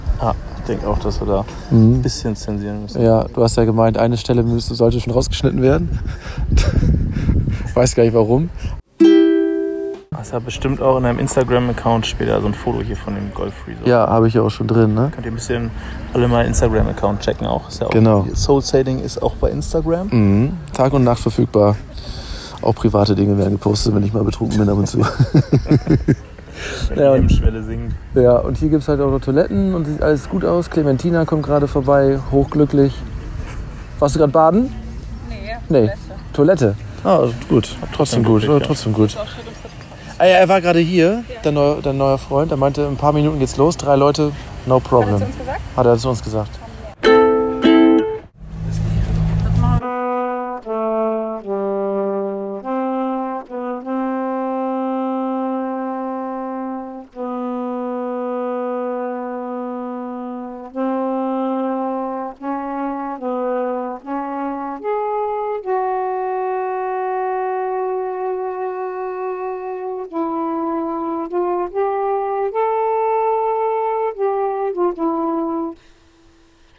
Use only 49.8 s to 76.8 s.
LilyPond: \new Staff \with { instrumentName = "saxophone" } { \time 4/4 \tempo 4 = 74 b4 a4 g4. c'8~ | c'8 b8 c'2.~ | c'4 b2.~ | b4. c'2 cis'8~ |
cis'8 b4 cis'4 gis'4 fis'8~ | fis'1~ | fis'4 e'4. f'8 g'4 | a'2 g'8. f'16 e'4 | }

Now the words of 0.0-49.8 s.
Ja, ich denke auch, dass wir da ein Mhm. bisschen zensieren müssen. Ja, du hast ja gemeint, eine Stelle müsste, sollte schon rausgeschnitten werden. Weiß gar nicht warum. Hast ja bestimmt auch in deinem Instagram-Account später so ein Foto hier von dem Golf Resort. Ja, habe ich ja auch schon drin, ne? Könnt ihr ein bisschen alle mal Instagram-Account checken auch. Ist ja auch Genau. Soul Sailing ist auch bei Instagram. Mhm. Tag und Nacht verfügbar. Auch private Dinge werden gepostet, wenn ich mal betrunken bin ab und zu. Ja, die und-. Ja, und hier gibt es halt auch noch Toiletten und sieht alles gut aus. Clementina kommt gerade vorbei, hochglücklich. Warst du gerade baden? Nee. Nee, Toilette. Ah, gut. Trotzdem gut, ja. trotzdem gut. Ah, ja, er war gerade hier, der neue, der neue Freund. Er meinte, in ein paar Minuten geht's los. Drei Leute, no problem. Hat er, gesagt? Hat er zu uns gesagt. Was machen